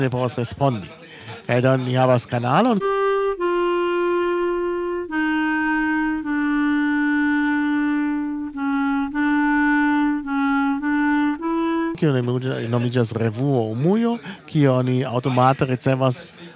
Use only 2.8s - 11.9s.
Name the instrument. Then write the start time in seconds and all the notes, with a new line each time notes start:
clarinet
2.80 G4
3.37 F4
5.09 D#4
6.23 D4
8.53 C#4
9.11 D4
10.23 C#4
10.79 D4
11.38 E4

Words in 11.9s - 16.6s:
kiu nomiĝas Revuo Umujo, kio oni aŭtomate ricevas